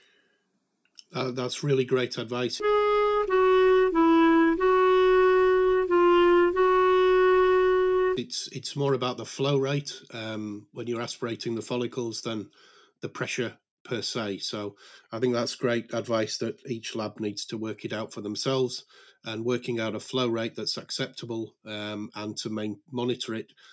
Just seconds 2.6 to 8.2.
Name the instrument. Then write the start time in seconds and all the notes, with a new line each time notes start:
clarinet
2.60 G#4
3.27 F#4
3.91 E4
4.57 F#4
5.87 F4
6.52 F#4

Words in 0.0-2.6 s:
Uh, that's really great advice.